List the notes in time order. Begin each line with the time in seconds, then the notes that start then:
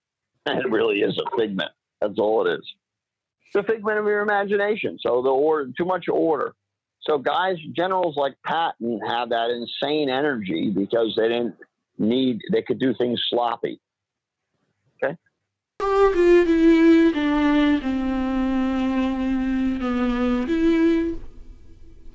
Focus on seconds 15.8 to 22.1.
15.80 G4
16.14 F4
16.46 E4
17.14 D4
17.81 C4
19.80 B3
20.47 E4